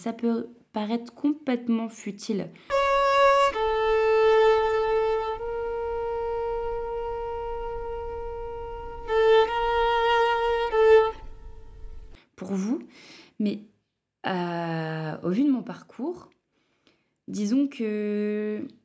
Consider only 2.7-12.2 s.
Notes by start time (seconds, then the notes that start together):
2.70 C#5
3.53 A4
5.37 A#4
9.07 A4
9.47 A#4
10.70 A4